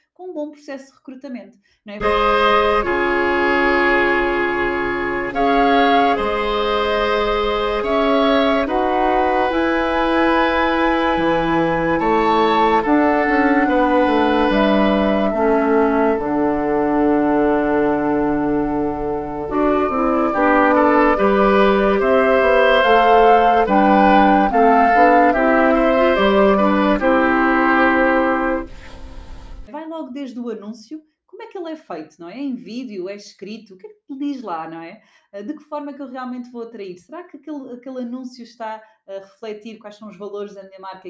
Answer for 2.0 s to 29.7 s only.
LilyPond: <<
  \new Staff \with { instrumentName = "flute" } { \time 4/4 \tempo 4 = 72 dis''4 cis''2. | f''4 dis''2 e''4 | fis''4 gis''2. | a''4 fis''2 e''4~ |
e''4 fis''2.~ | fis''4 d''2. | e''4 f''4 g''4 f''4 | e''4 d''4 c''2 | }
  \new Staff \with { instrumentName = "oboe" } { \time 4/4 c''4 gis'2. | cis''4 c''2 cis''4 | b'1 | cis''4 a'4 b'2 |
a'1~ | a'2 g'8 a'8 b'4 | c''2 b'4 a'4 | g'8 c''4 b'8 g'2 | }
  \new Staff \with { instrumentName = "clarinet" } { \time 4/4 gis'4 f'2. | gis'1 | fis'4 e'2.~ | e'4 d'2. |
cis'4 d'2.~ | d'4 fis'8 e'8 d'4 g'4~ | g'4 a'4 d'4 c'8 d'8 | e'8. f'16 g'8 d'8 e'2 | }
  \new Staff \with { instrumentName = "bassoon" } { \time 4/4 gis4 cis2. | cis'4 gis2 cis'4 | dis'4 e'2 e4 | a4 d'8 cis'8 b8 a8 g4 |
a4 d2.~ | d4 d'8 c'8 b4 g4 | c'8 b8 a4 g4 a8 b8 | c'4 g4 c'2 | }
>>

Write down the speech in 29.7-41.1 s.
Vai logo desde o anúncio como é que ele é feito, não é? Em vídeo, é escrito, o que é que diz lá, não é? Ah, de que forma é que eu realmente vou atrair? Será que aquele, aquele anúncio está a refletir quais são os valores da minha marca,